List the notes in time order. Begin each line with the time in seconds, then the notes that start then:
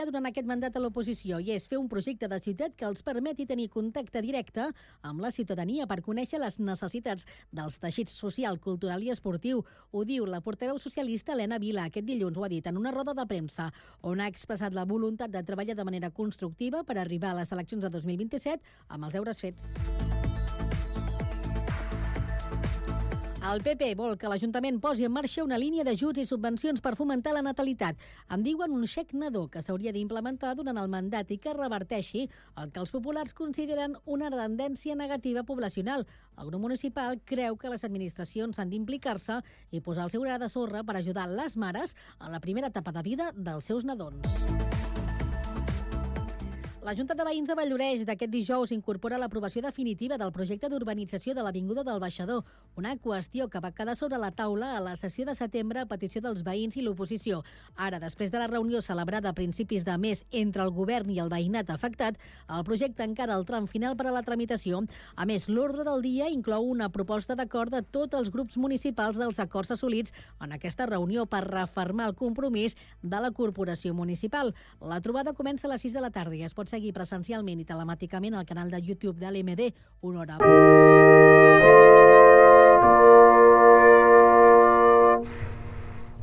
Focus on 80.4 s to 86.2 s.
80.40 D#3 G4 A#4 D#5
81.59 A3 F4 C5
82.82 A#3 A#4 D5